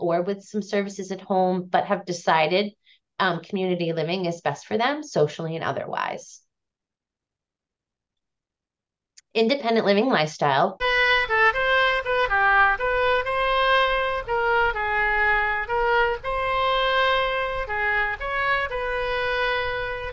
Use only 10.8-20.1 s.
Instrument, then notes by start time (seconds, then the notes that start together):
oboe
10.80 B4
11.28 A4
11.53 C5
12.04 B4
12.29 G4
12.78 B4
13.25 C5
14.27 A#4
14.73 G#4
15.68 A#4
16.23 C5
17.67 G#4
18.19 C#5
18.70 B4